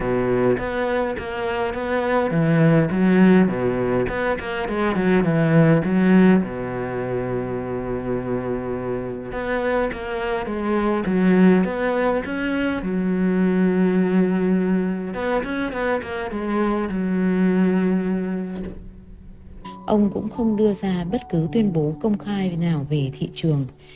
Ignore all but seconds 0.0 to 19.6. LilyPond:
\new Staff \with { instrumentName = "cello" } { \time 4/4 \tempo 4 = 103 b,4 b4 ais4 b4 | e4 fis4 b,4 b8 ais8 | gis8 fis8 e4 fis4 b,4~ | b,1 |
b4 ais4 gis4 fis4 | b4 cis'4 fis2~ | fis2 b8 cis'8 b8 ais8 | gis4 fis2. | }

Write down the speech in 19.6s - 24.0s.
Ông cũng không đưa ra bất cứ tuyên bố công khai nào về thị trường.